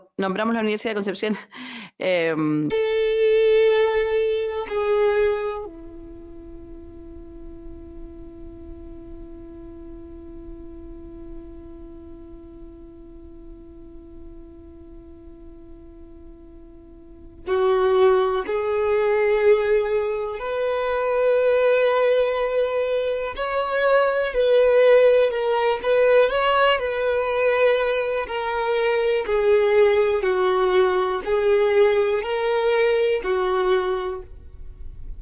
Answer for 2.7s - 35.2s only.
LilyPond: \new Staff \with { instrumentName = "violin" } { \time 4/4 \tempo 4 = 61 a'2 gis'4 e'4~ | e'1~ | e'1~ | e'2. fis'4 |
gis'2 b'2~ | b'4 cis''4 b'4 ais'8 b'8 | cis''8 b'4. ais'4 gis'4 | fis'4 gis'4 ais'4 fis'4 | }